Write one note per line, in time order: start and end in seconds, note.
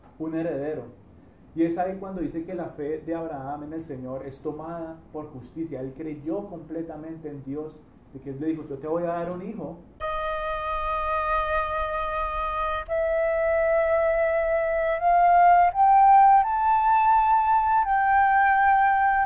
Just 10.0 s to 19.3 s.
10.00 12.85 D#5
12.87 14.99 E5
14.99 15.70 F5
15.72 16.43 G5
16.43 17.84 A5
17.84 19.26 G5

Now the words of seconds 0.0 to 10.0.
un heredero. Y es ahí cuando dice que la fe de Abraham en el Señor es tomada por justicia. Él creyó completamente en Dios, de que él le dijo, yo te voy a dar un hijo,